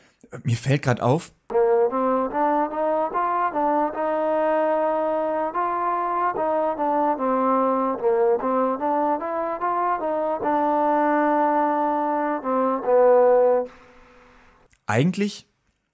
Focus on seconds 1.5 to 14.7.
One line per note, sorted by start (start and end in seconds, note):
1.50 1.89 A#3
1.89 2.30 C4
2.30 2.70 D4
2.70 3.10 D#4
3.13 3.52 F4
3.52 3.93 D4
3.93 5.54 D#4
5.54 6.35 F4
6.36 6.76 D#4
6.76 7.17 D4
7.17 7.98 C4
7.98 8.39 A#3
8.40 8.79 C4
8.79 9.19 D4
9.20 9.60 E4
9.60 10.00 F4
10.00 10.40 D#4
10.42 12.42 D4
12.42 12.82 C4
12.84 13.65 B3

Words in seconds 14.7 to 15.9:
eigentlich